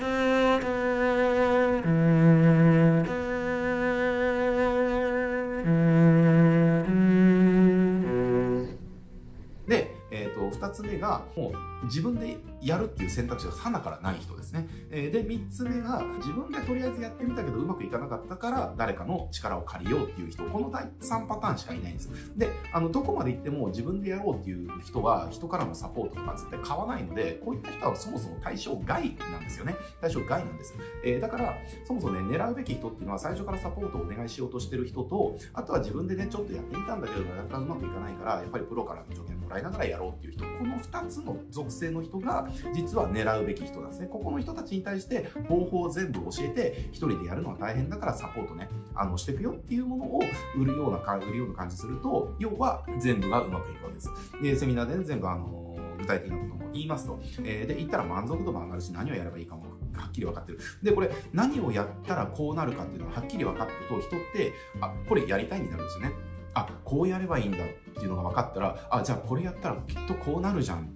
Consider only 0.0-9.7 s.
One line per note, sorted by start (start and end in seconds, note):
0.00 0.61 C4
0.61 1.83 B3
1.83 3.05 E3
3.06 5.63 B3
5.63 6.85 E3
6.85 8.04 F#3
8.04 8.64 B2